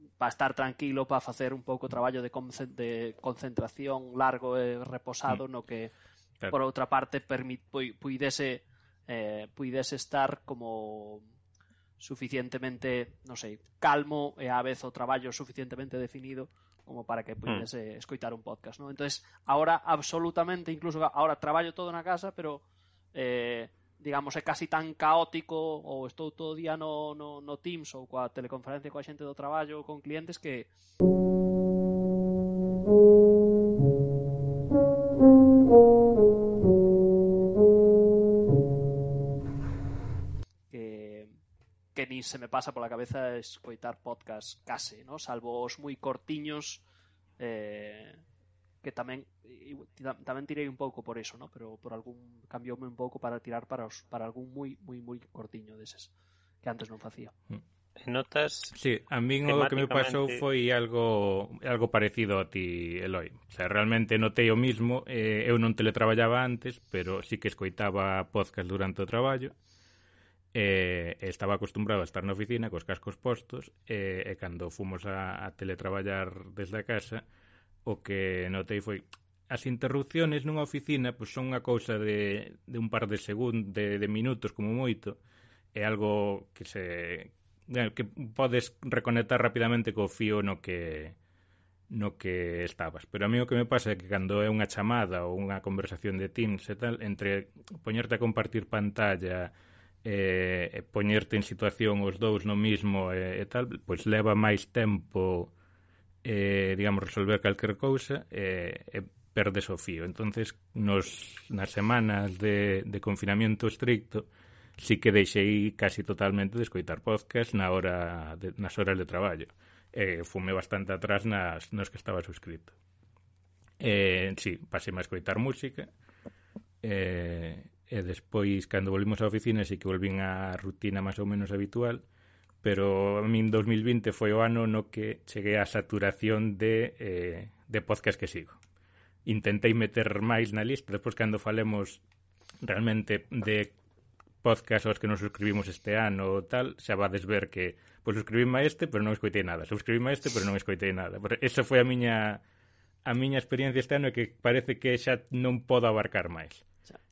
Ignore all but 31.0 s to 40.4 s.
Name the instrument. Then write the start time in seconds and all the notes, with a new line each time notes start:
tuba
31.00 F#3
32.85 G#3
33.78 C#3
34.70 C#4
35.19 C4
35.69 A#3
36.15 G#3
36.62 F#3
37.55 G#3
38.48 C#3